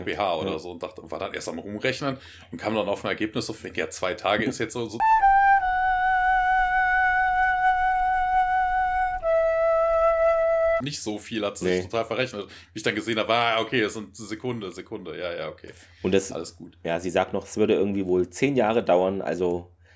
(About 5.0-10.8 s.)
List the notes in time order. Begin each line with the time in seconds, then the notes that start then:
5.00 A5
5.21 G5
5.60 F#5
9.21 E5